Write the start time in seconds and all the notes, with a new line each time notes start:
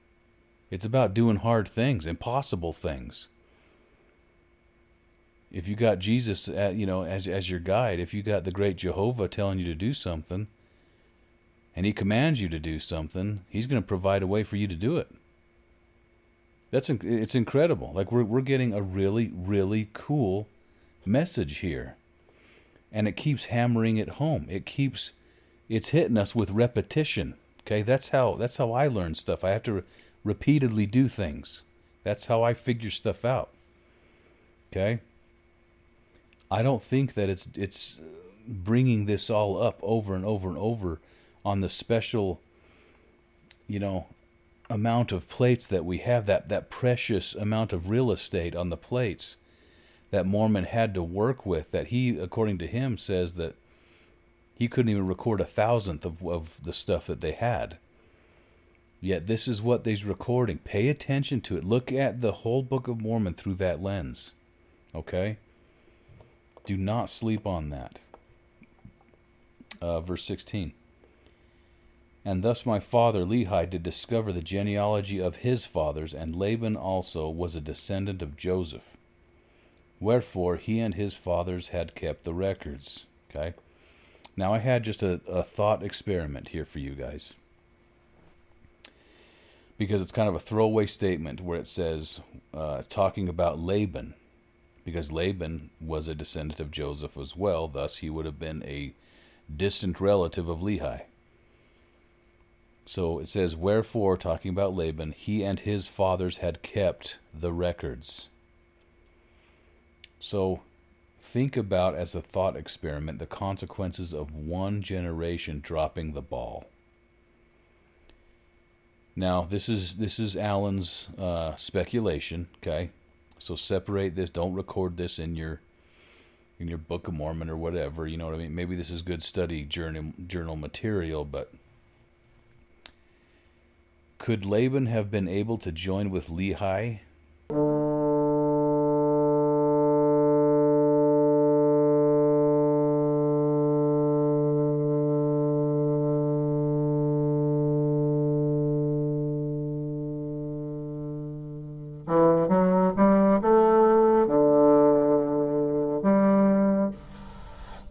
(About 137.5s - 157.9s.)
137.50 D3
152.07 E3
152.48 F#3
152.96 G3
153.41 A3
154.26 D3
156.02 G3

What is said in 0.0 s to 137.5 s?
It's about doing hard things, impossible things. If you got Jesus, at, you know, as as your guide, if you got the great Jehovah telling you to do something, and He commands you to do something, He's going to provide a way for you to do it. That's it's incredible. Like we're we're getting a really really cool message here, and it keeps hammering it home. It keeps it's hitting us with repetition. Okay, that's how that's how I learn stuff. I have to re- repeatedly do things. That's how I figure stuff out. Okay? I don't think that it's it's bringing this all up over and over and over on the special you know amount of plates that we have that that precious amount of real estate on the plates that Mormon had to work with that he according to him says that he couldn't even record a thousandth of, of the stuff that they had. Yet this is what they's recording. Pay attention to it. Look at the whole Book of Mormon through that lens. Okay? Do not sleep on that. Uh, verse 16. And thus my father Lehi did discover the genealogy of his fathers, and Laban also was a descendant of Joseph. Wherefore he and his fathers had kept the records. Okay? Now, I had just a, a thought experiment here for you guys. Because it's kind of a throwaway statement where it says, uh, talking about Laban, because Laban was a descendant of Joseph as well, thus, he would have been a distant relative of Lehi. So it says, Wherefore, talking about Laban, he and his fathers had kept the records. So Think about as a thought experiment the consequences of one generation dropping the ball. Now, this is this is Alan's uh, speculation. Okay, so separate this. Don't record this in your in your Book of Mormon or whatever. You know what I mean? Maybe this is good study journal journal material, but could Laban have been able to join with Lehi